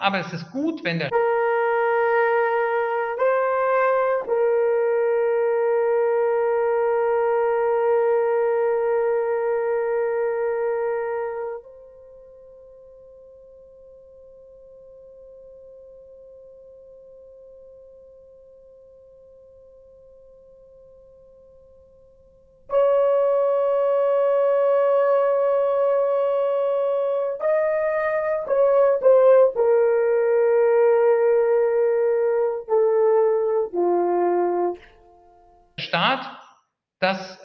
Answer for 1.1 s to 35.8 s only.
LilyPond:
\new Staff \with { instrumentName = "horn" } { \time 4/4 \tempo 4 = 57 ais'2 c''4 ais'4~ | ais'1~ | ais'2 c''2~ | c''1~ |
c''1~ | c''8 cis''2.~ cis''8~ | cis''4 dis''4 cis''8 c''8 ais'4~ | ais'2 a'4 f'4 | }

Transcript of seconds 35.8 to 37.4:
Staat das